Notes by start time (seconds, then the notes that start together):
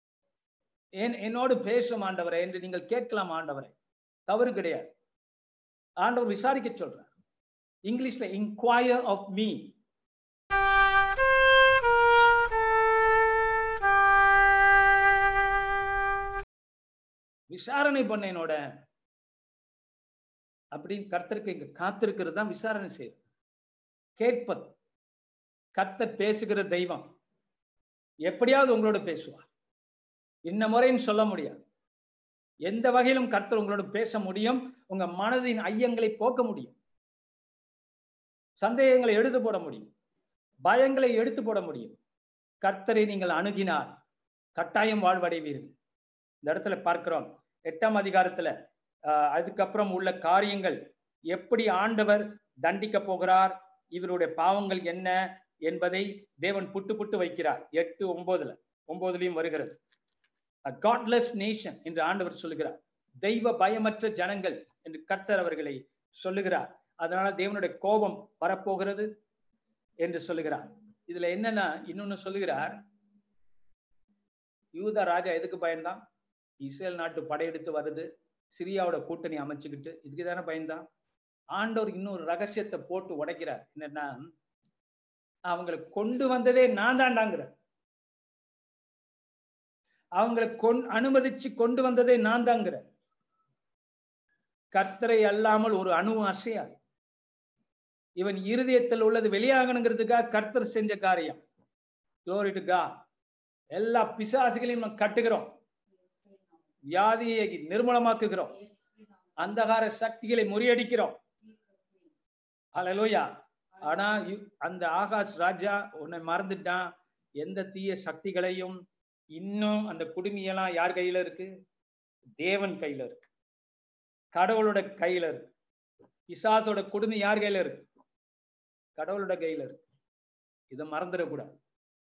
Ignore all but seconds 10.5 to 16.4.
10.50 G4
11.17 C5
11.82 A#4
12.50 A4
13.81 G4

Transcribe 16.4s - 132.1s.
விசாரணை பண்ண என்னோட அப்படின்னு கர்த்தருக்கு இங்க காத்திருக்கிறது தான் விசாரணை செய்யுது கேட்பது. கர்த்தர் பேசுகிற தெய்வம். எப்படியாவது உங்களோட பேசுவார். இன்ன முறைன்னு சொல்ல முடியாது. எந்த வகையிலும் கர்த்தர் உங்களோட பேச முடியும். உங்க மனதின் ஐயங்களை போக்க முடியும். சந்தேகங்களை எடுத்து போட முடியும். பயங்களை எடுத்து போட முடியும். கர்த்தரை நீங்கள் அணுகினால் கட்டாயம் வாழ்வடைவீர்கள். இந்த இடத்துல பார்க்கிறோம். எட்டாம் அதிகாரத்துல ஆஹ் அதுக்கப்புறம் உள்ள காரியங்கள் எப்படி ஆண்டவர் தண்டிக்க போகிறார்? இவருடைய பாவங்கள் என்ன என்பதை தேவன் புட்டு புட்டு வைக்கிறார். எட்டு ஒன்பதுல ஒன்பதுலயும் வருகிறது. காட்லெஸ் நேஷன் என்று ஆண்டவர் சொல்லுகிறார். தெய்வ பயமற்ற ஜனங்கள் என்று கர்த்தர் அவர்களை சொல்லுகிறார். அதனால தேவனுடைய கோபம் வரப்போகிறது என்று சொல்லுகிறார். இதுல என்னன்னா இன்னொன்னு சொல்லுகிறார். யூதா ராஜா எதுக்கு பயந்தான்? இஸ்ரேல் நாட்டு படையெடுத்து வருது. சிரியாவோட கூட்டணி அமைச்சுக்கிட்டு இதுக்கு தானே பயந்தான்? ஆண்டவர் இன்னொரு ரகசியத்தை போட்டு உடைக்கிறார். என்னன்னா அவங்களை கொண்டு வந்ததே நான் தாண்டாங்கிற அவங்களை கொண் அனுமதிச்சு கொண்டு வந்ததே நான் தாங்கிற கர்த்தரை அல்லாமல் ஒரு அணு அசையாது இவன் இருதயத்தில் உள்ளது வெளியாகணுங்கிறதுக்காக கர்த்தர் செஞ்ச காரியம். Glory எல்லா பிசாசுகளையும் நம்ம கட்டுகிறோம். வியாதியை நிர்மூலமாக்குகிறோம். அந்தகார சக்திகளை முறியடிக்கிறோம். அலலோயா ஆனா அந்த ஆகாஷ் ராஜா உன்னை மறந்துட்டான். எந்த தீய சக்திகளையும் இன்னும் அந்த குடுமியெல்லாம் யார் கையில இருக்கு? தேவன் கையில இருக்கு. கடவுளோட கையில இருக்கு. பிசாசோட குடுமி யார் கையில இருக்கு? கடவுளோட கையில இருக்கு. இதை மறந்துடக்கூடாது.